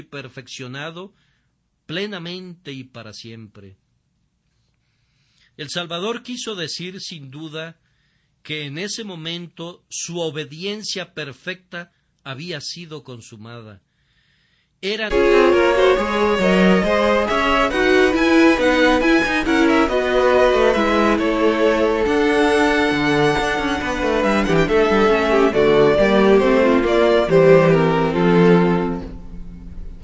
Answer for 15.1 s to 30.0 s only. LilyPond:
<<
  \new Staff \with { instrumentName = "violin" } { \time 4/4 \tempo 4 = 138 cis''2. dis''4~ | dis''4 e''4 fis''4 gis''4 | fis''4 gis''4 fis''8 e''8 dis''4~ | dis''4 e''4 cis''2 |
fis''1~ | fis''4 e''8 fis''16 g''16 e''2 | d''2 c''4 d''4 | c''4 ais'4 a'2 | }
  \new Staff \with { instrumentName = "violin" } { \time 4/4 gis'4 ais'8 c''8 cis''2 | c''4 cis''4 b'2~ | b'2 ais'4 b'4~ | b'2 a'2~ |
a'1 | b'4. g'8 a'4. g'8 | fis'4 g'4. f'4. | g'2 f'2 | }
  \new Staff \with { instrumentName = "viola" } { \time 4/4 f'4. fis'8 gis'4 ais'4 | gis'2 fis'4 e'4 | dis'4 e'8 dis'8 e'4 fis'4~ | fis'4 e'2. |
d'1~ | d'2. cis'4 | a4 ais4 c'4 ais4 | g4 c'2. | }
  \new Staff \with { instrumentName = "cello" } { \time 4/4 cis'8 c'8 ais4 gis4 fis4 | gis4 cis'4 dis'4 e'4 | b4 e'8 dis'8 cis'4 b4~ | b8 a8 gis4 a2 |
d'2 d4 d'8 cis'8 | b8 a8 g8 e8 a8 g8 a4 | d4 g4 a4 ais4 | e2 f2 | }
>>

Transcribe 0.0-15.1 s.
perfeccionado plenamente y para siempre. El Salvador quiso decir sin duda que en ese momento su obediencia perfecta había sido consumada. Era